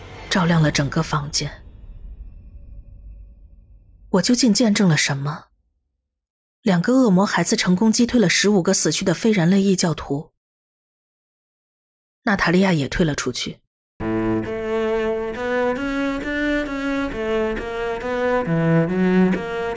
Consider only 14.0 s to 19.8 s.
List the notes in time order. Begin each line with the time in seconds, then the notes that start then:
14.00 A2
14.45 A3
15.35 B3
15.76 C#4
16.23 D4
16.66 C#4
17.12 A3
17.58 A#3
18.01 B3
18.45 E3
18.88 F#3
19.35 A#3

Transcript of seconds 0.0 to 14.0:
照亮了整个房间。我究竟见证了什么？两个恶魔孩子成功击退了十五个死去的非人类异教徒。娜塔莉亚也退了出去，